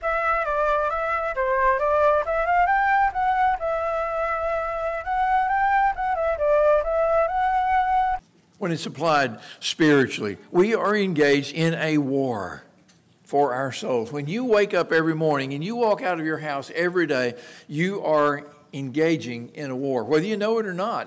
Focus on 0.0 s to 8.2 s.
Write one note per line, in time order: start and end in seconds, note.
0.01 0.45 E5
0.45 0.90 D5
0.90 1.34 E5
1.35 1.79 C5
1.79 2.23 D5
2.25 2.45 E5
2.45 2.66 F5
2.66 3.11 G5
3.12 3.57 F#5
3.59 5.04 E5
5.04 5.48 F#5
5.48 5.93 G5
5.95 6.15 F#5
6.15 6.37 E5
6.38 6.82 D5
6.83 7.27 E5
7.27 8.17 F#5